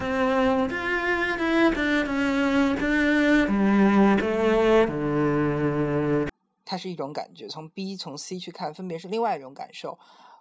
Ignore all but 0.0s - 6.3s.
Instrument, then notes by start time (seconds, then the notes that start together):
cello
0.00 C4
0.70 F4
1.38 E4
1.75 D4
2.05 C#4
2.80 D4
3.48 G3
4.21 A3
4.87 D3